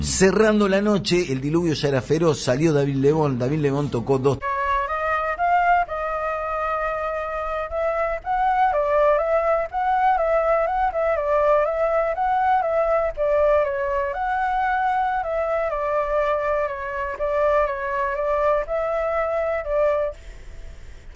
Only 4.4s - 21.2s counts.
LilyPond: \new Staff \with { instrumentName = "flute" } { \time 4/4 \tempo 4 = 122 cis''4 dis''4 f''4 dis''4~ | dis''2~ dis''8. e''4 fis''16~ | fis''8. d''4 e''4 fis''4 e''16~ | e''8. fis''8 e''8 d''4 e''4 fis''16~ |
fis''8. e''4 d''4 cis''4 fis''16~ | fis''2 e''4 d''4~ | d''4 cis''4 d''4 cis''4 | d''4 e''2 d''4 | }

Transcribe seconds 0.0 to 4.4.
Cerrando la noche, el diluvio ya era feroz, salió David Lebón, David Lebón tocó dos